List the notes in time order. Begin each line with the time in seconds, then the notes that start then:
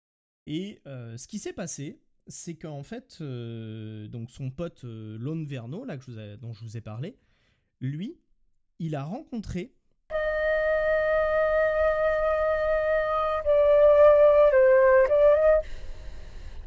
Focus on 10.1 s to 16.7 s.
10.10 D#5
13.43 D5
14.51 C5
15.08 D5
15.34 D#5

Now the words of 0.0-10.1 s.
Et ce qui s'est passé, c'est qu'en fait, euh, donc son pote euh, Lone Verno, là, que je dont je vous ai parlé, lui, il a rencontré